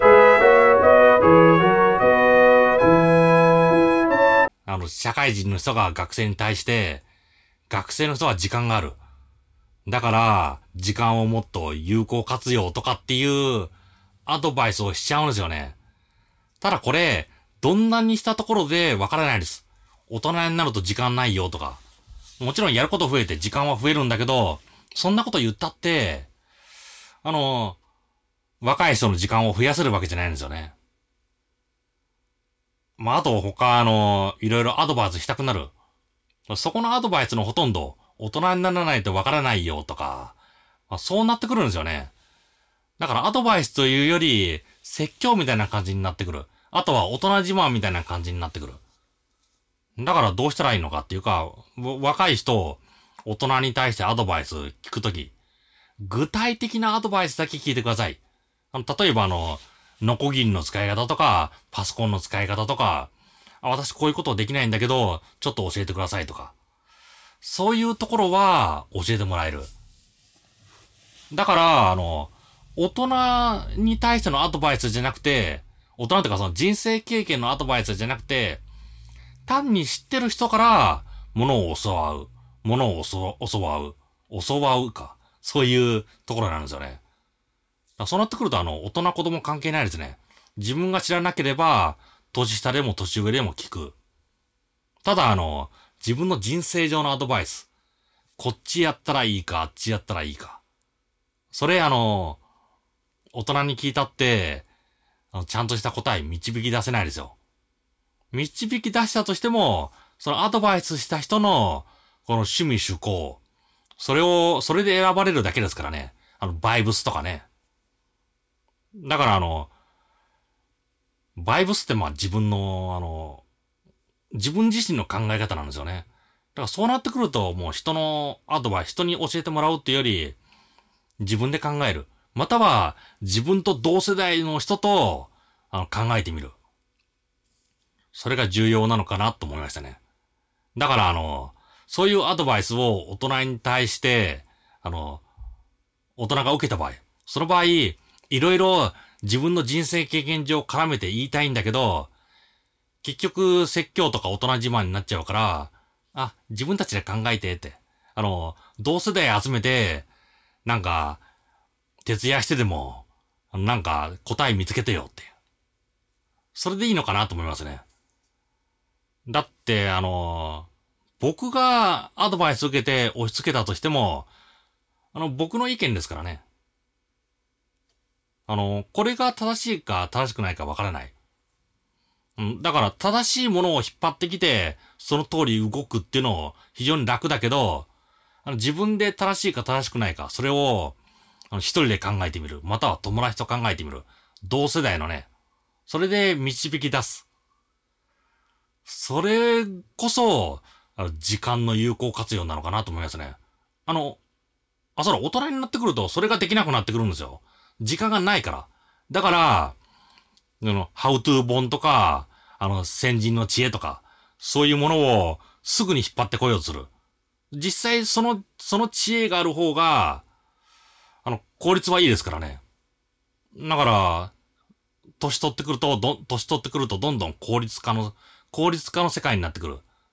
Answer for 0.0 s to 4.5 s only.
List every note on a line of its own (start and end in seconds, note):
0.00 0.40 G#3
0.00 0.40 G#4
0.00 0.39 B4
0.00 0.79 E5
0.39 0.80 A#3
0.39 1.20 F#4
0.39 0.99 C#5
0.81 1.21 B3
0.81 1.21 D#5
0.99 1.59 B4
1.21 1.60 E3
1.21 1.59 G#4
1.21 1.99 C#5
1.59 2.00 F#3
1.59 2.79 F#4
1.59 2.00 A#4
1.99 2.81 B3
1.99 4.07 B4
1.99 2.78 D#5
2.78 3.70 E3
2.78 4.48 E4
2.78 4.08 G#5
3.70 4.10 E4
4.07 4.48 C#4
4.07 4.47 C#5
4.07 4.48 A5